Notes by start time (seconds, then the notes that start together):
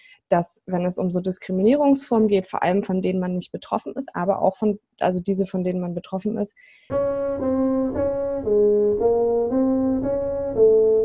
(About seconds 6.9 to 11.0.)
6.90 C#4
7.40 C4
7.95 C#4
8.44 G#3
9.00 A#3
9.49 C4
10.02 C#4
10.55 A3